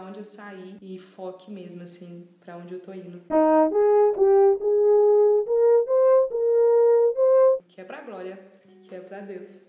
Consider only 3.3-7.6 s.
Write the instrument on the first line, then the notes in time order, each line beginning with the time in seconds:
horn
3.30 D#4
3.71 G#4
4.16 G4
4.60 G#4
5.46 A#4
5.86 C5
6.31 A#4
7.15 C5